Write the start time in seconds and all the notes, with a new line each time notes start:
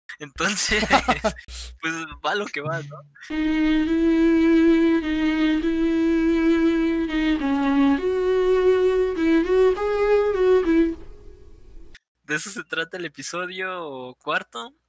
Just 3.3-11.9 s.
3.30 D#4
3.87 E4
5.02 D#4
5.62 E4
7.08 D#4
7.40 C#4
7.98 F#4
9.16 E4
9.44 F#4
9.76 G#4
10.34 F#4
10.64 E4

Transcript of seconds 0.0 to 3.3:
Entonces, pues va lo que va, ¿no?